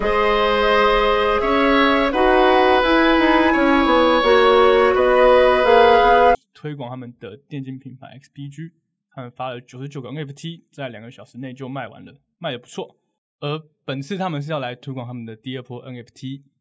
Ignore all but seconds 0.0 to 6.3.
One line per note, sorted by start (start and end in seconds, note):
0.00 1.40 G#3
0.00 2.10 G#4
0.00 1.41 C5
0.00 1.39 D#5
1.39 2.12 C#4
1.39 2.12 C#5
1.39 2.10 E5
2.11 2.82 D#4
2.11 2.82 F#4
2.11 3.52 B4
2.11 2.82 F#5
2.82 3.17 E4
2.82 4.23 E4
2.82 4.24 G#5
3.18 3.53 D#4
3.52 3.85 C#4
3.52 4.94 C#5
3.85 4.21 B3
4.23 4.94 A#3
4.23 5.63 F#4
4.23 4.94 C#5
4.94 5.64 B3
4.94 6.35 B4
4.94 5.65 D#5
5.63 5.99 A#3
5.63 6.34 G#4
5.63 6.35 F5
6.01 6.35 B3